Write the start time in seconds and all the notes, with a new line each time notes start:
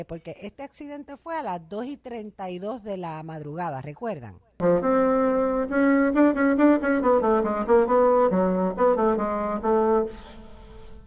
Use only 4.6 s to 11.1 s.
4.60 F3
4.81 C4
5.69 C#4
6.14 D4
6.34 C#4
6.57 D4
6.81 C#4
7.01 B3
7.21 A3
7.43 G#3
7.67 A#3
7.86 B3
8.30 F#3
8.77 B3
8.95 A3
9.16 G#3
9.62 A3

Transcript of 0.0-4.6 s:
Porque este accidente fue a las 2 y 32 de la madrugada, ¿recuerdan?